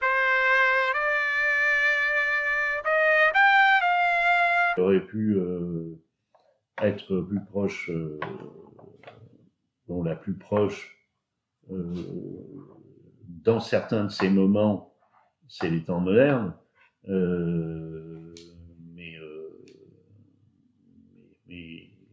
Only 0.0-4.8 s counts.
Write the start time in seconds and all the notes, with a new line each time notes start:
0.01 C5
0.93 D5
2.84 D#5
3.34 G5
3.81 F5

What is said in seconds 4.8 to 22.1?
aurait pu être plus proche, euh, dont la plus proche, euh, dans certains de ces moments, c'est les temps modernes, euh, mais, mais,